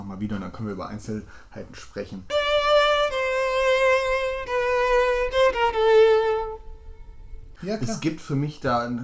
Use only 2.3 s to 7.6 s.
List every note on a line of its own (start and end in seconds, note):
2.30 3.10 D5
3.10 4.46 C5
4.46 5.29 B4
5.32 5.52 C5
5.53 5.73 A#4
5.73 6.56 A4